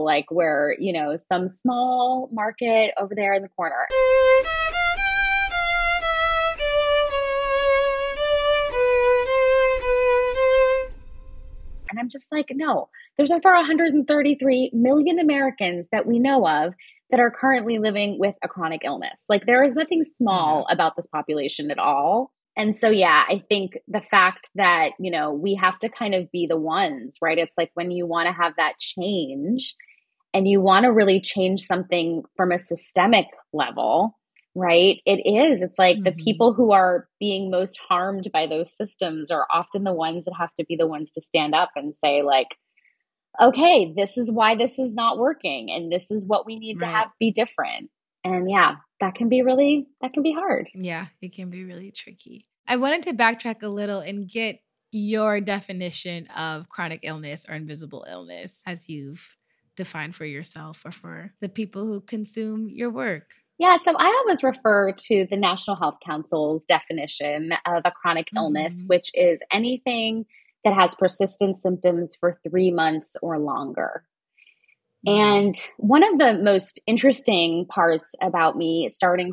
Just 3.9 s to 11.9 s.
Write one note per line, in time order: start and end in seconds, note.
3.90 4.44 C5
4.44 4.71 E5
4.72 4.96 F5
4.96 5.50 G5
5.50 6.01 F5
6.01 6.54 E5
6.59 7.10 D5
7.10 8.16 C#5
8.16 8.70 D5
8.72 9.25 B4
9.25 9.79 C5
9.81 10.34 B4
10.34 10.87 C5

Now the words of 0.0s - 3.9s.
like where, you know, some small market over there in the corner.